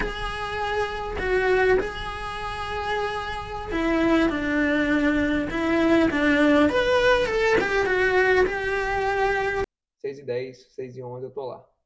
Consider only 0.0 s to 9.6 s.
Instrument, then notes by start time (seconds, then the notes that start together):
cello
0.00 G#4
1.18 F#4
1.79 G#4
3.71 E4
4.29 D4
5.50 E4
6.10 D4
6.69 B4
7.26 A4
7.60 G4
7.86 F#4
8.46 G4